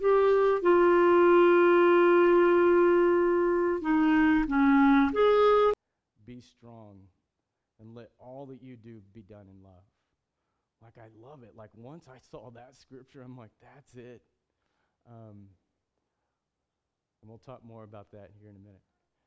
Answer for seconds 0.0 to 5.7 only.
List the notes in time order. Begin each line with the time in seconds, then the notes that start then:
0.00 G4
0.62 F4
3.81 D#4
4.47 C#4
5.12 G#4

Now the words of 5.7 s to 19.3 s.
be strong, and let all that you do be done in love. Like, I love it. Like, once I saw that scripture, I'm like, that's it. Um, and we'll talk more about that here in a minute.